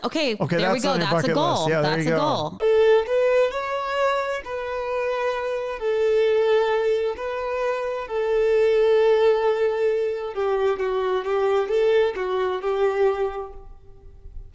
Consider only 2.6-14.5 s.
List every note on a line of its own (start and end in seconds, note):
2.60 3.05 A4
3.06 3.51 B4
3.51 4.42 C#5
4.44 5.79 B4
5.79 7.15 A4
7.16 8.07 B4
8.07 10.34 A4
10.34 10.79 G4
10.79 11.24 F#4
11.24 11.68 G4
11.68 12.14 A4
12.15 12.61 F#4
12.61 13.52 G4